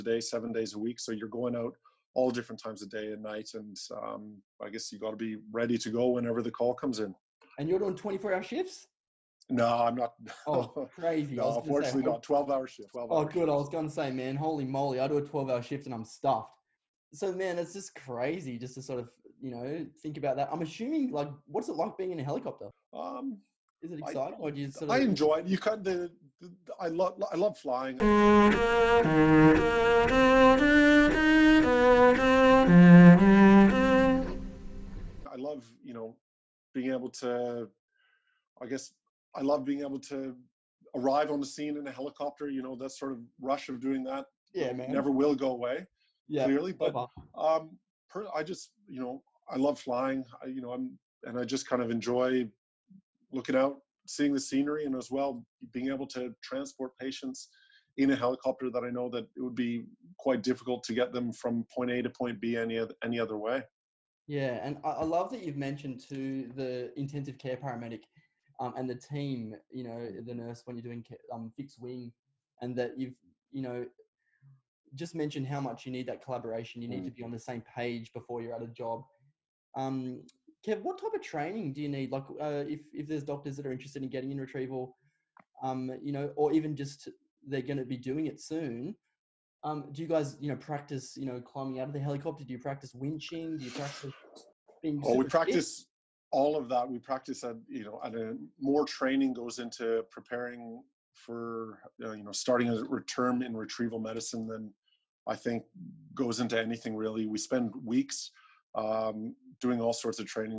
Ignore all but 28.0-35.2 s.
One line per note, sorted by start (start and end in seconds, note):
28.00 28.52 G#3
28.54 29.04 A#3
29.04 29.56 D#3
29.57 30.09 A#3
30.09 30.58 C4
30.58 31.10 D4
31.14 31.63 D#4
31.63 32.15 B3
32.17 32.66 C4
32.66 33.18 F3
33.18 33.70 G3
33.70 34.22 C4